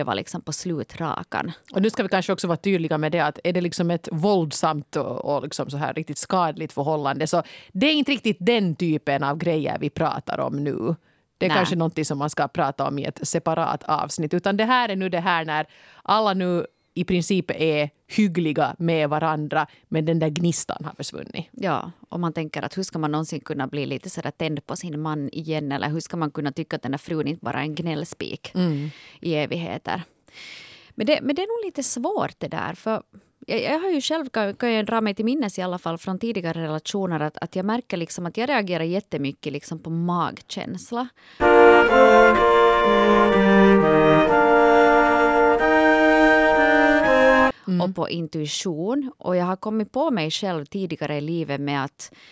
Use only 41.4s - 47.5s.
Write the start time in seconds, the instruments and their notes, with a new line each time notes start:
41.40 cello A#3, trombone D4, horn F4, clarinet A#4
41.86 cello A3, trombone C4, horn C5, clarinet F5
42.11 trombone F4
42.33 cello A#3, horn A#4, clarinet D5
42.84 cello G#3
43.30 cello G3, trombone G4
43.80 cello D#3, clarinet D#5
44.27 cello A#3, trombone D4, clarinet F5
45.58 cello D#4, trombone D#4, clarinet G5
46.56 cello D4
47.01 cello C4, horn C5, clarinet G#5